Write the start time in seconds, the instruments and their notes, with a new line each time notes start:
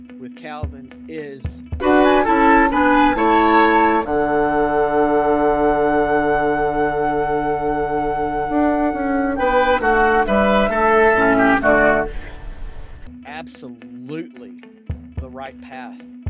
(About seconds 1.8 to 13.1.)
1.80 bassoon D4, clarinet F#4, oboe B4, flute F#5
2.03 flute G#5
2.24 bassoon C#4, clarinet E4, oboe A4, flute A5
2.71 bassoon B3, clarinet D4, oboe B4, flute G#5
3.14 bassoon A3, clarinet E4, oboe C#5, flute A5
4.03 bassoon D3, clarinet D4, oboe A4, flute F#5
8.49 bassoon D4
8.93 bassoon C#4
9.35 bassoon B3, oboe B4, flute G5
9.79 bassoon A3, oboe F#4, flute F#5
10.25 bassoon G3, oboe B4, flute E5
10.68 bassoon A3, oboe A4
11.12 bassoon A2, clarinet C#4
11.38 oboe G4
11.60 bassoon D3, clarinet A3, oboe F#4, flute D5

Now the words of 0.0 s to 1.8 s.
with Calvin, is